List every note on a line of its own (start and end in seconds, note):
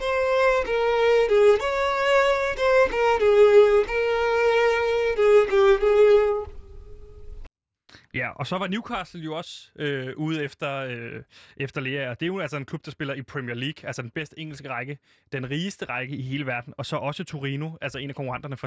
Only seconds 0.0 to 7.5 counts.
0.00 0.65 C5
0.65 1.28 A#4
1.28 1.59 G#4
1.59 2.56 C#5
2.57 2.89 C5
2.91 3.20 A#4
3.20 3.84 G#4
3.87 5.15 A#4
5.15 5.48 G#4
5.50 5.80 G4
5.80 6.45 G#4